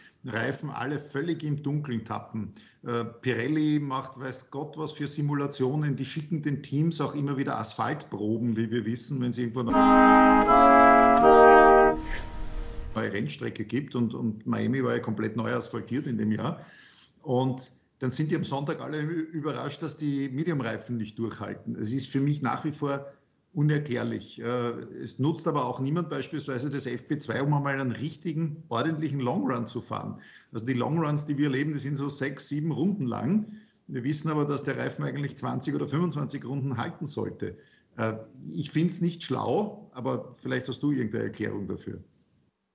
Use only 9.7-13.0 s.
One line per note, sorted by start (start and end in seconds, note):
9.70 10.45 G#3
9.70 10.44 C4
9.70 10.45 D#4
9.70 11.20 G#4
10.46 11.20 C#3
10.46 11.96 A#3
10.46 11.20 E4
11.20 11.94 D#3
11.20 11.95 D#4
11.20 11.94 G4